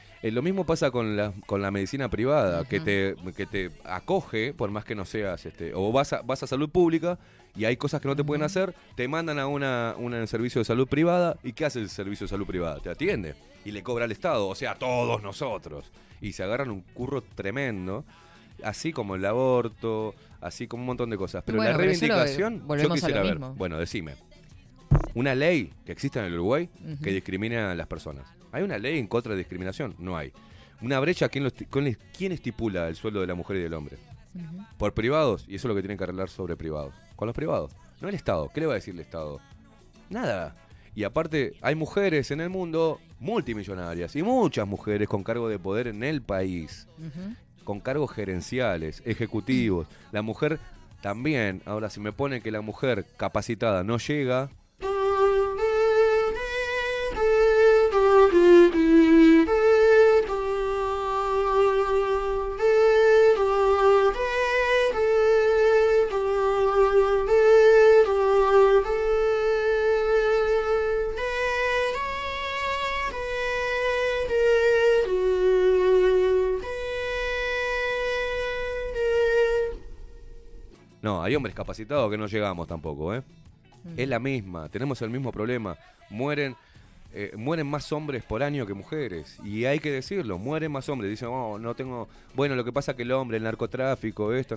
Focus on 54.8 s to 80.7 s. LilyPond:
\new Staff \with { instrumentName = "viola" } { \time 4/4 \tempo 4 = 77 g'4 a'4 b'4 a'4 | g'8 f'8 e'4 a'4 g'4~ | g'2 a'4 g'4 | b'4 a'4. g'4. |
a'4 g'4 a'2~ | a'4 b'4 cis''4. b'8~ | b'4 ais'4 fis'2 | b'2. ais'4 | }